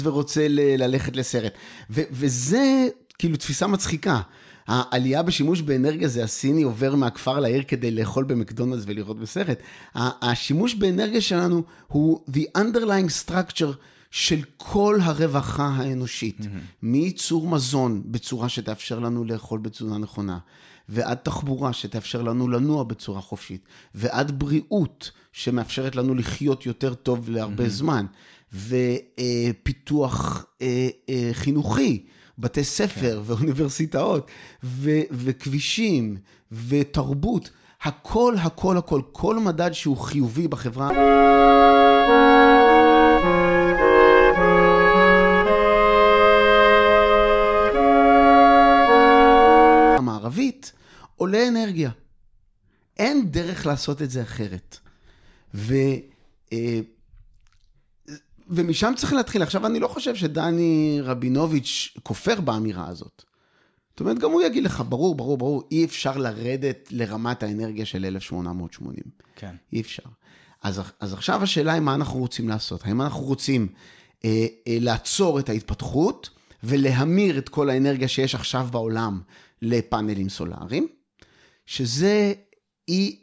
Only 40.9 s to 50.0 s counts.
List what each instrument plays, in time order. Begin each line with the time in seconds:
40.90 bassoon C#4, clarinet G#4, oboe C#5, flute F5
42.05 bassoon A#3, clarinet C#4, flute F#5
42.64 clarinet D#4
43.21 bassoon F3, clarinet F4, flute G#5
43.76 bassoon D#3, clarinet F#4, oboe C5
44.34 bassoon F3, clarinet G#4, oboe C#5
44.92 bassoon F#3
45.44 bassoon G#3, oboe C5, flute D#5
47.72 bassoon C#4, oboe C#5, flute F5
48.85 bassoon A#3, clarinet C#4, flute F#5
49.41 clarinet D#4